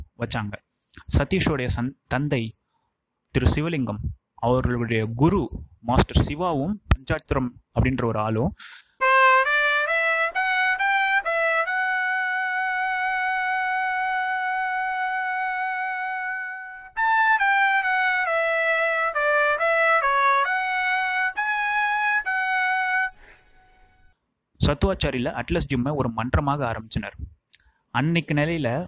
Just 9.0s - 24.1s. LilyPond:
\new Staff \with { instrumentName = "trumpet" } { \time 4/4 \tempo 4 = 136 c''4 d''4 e''4 fis''4 | g''4 e''4 fis''2~ | fis''1~ | fis''1~ |
fis''2 a''4 g''4 | fis''4 e''2 d''4 | e''4 cis''4 fis''2 | gis''2 fis''2 | }